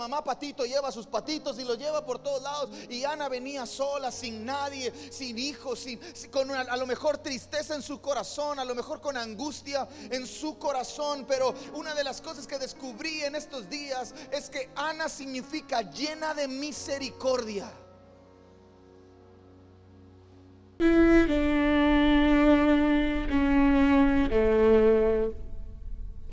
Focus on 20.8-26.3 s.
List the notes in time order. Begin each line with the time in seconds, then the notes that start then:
20.80 E4
21.27 D4
23.29 C#4
24.30 A3